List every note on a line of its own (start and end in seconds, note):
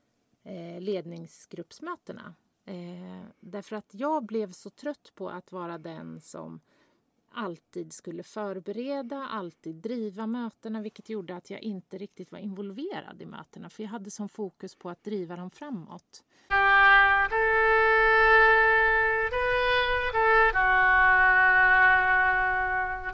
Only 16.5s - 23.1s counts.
16.50 17.29 G4
17.31 19.31 A4
19.31 20.12 B4
20.13 20.53 A4
20.53 23.13 F#4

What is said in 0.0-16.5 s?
Eh, ledningsgruppsmötena. Eh, därför att jag blev så trött på att vara den som alltid skulle förbereda, alltid driva mötena vilket gjorde att jag inte riktigt var involverad i mötena för jag hade som fokus på att driva dem framåt.